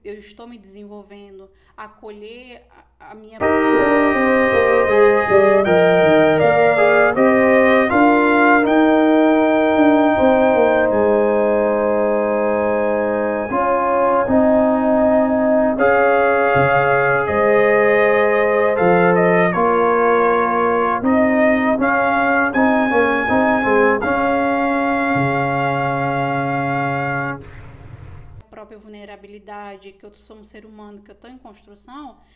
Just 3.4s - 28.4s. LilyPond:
<<
  \new Staff \with { instrumentName = "trumpet" } { \time 4/4 \tempo 4 = 80 dis''2. g''4 | f''4 dis''4 f''4 g''4~ | g''2 gis''2~ | gis''1~ |
gis''8 f''2 dis''4.~ | dis''8 f''8 dis''8 cis''2 dis''8~ | dis''8 f''4 gis''2 f''8~ | f''1 | }
  \new Staff \with { instrumentName = "horn" } { \time 4/4 ais'4 c''4. d''8 dis''4 | d''4 c''4 ais'2~ | ais'4 c''2.~ | c''4. cis''4 dis''4.~ |
dis''8 cis''2 c''4.~ | c''4. ais'2 gis'8~ | gis'1~ | gis'1 | }
  \new Staff \with { instrumentName = "trombone" } { \time 4/4 g'2 gis'4 ais'4~ | ais'8 gis'8 g'4 f'4 dis'4~ | dis'1~ | dis'4. f'4 dis'4.~ |
dis'8 gis'2.~ gis'8~ | gis'8 a'4 f'2 dis'8~ | dis'8 cis'4 dis'8 cis'8 dis'8 c'8 cis'8~ | cis'1 | }
  \new Staff \with { instrumentName = "tuba" } { \time 4/4 dis'8 d'8 c'8 ais8 gis8 g8 f8 dis8 | ais4 c'4 d'4 dis'4~ | dis'8 d'8 c'8 ais8 gis2~ | gis4. cis'4 c'4.~ |
c'8 cis'4 cis4 gis4.~ | gis8 f4 ais2 c'8~ | c'8 cis'4 c'8 ais8 c'8 gis8 cis'8~ | cis'4 cis2. | }
>>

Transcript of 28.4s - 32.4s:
própria vulnerabilidade, que eu sou um ser humano, que eu estou em construção,